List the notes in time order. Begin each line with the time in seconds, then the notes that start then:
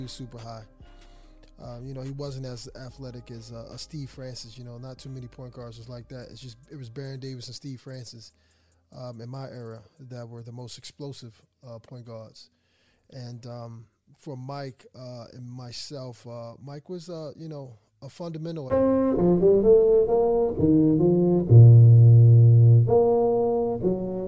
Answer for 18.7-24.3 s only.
18.70 C4
19.17 F3
19.40 G3
19.62 A3
20.07 A#3
20.58 D#3
20.98 F3
21.49 A#2
22.87 A#3
23.83 F#3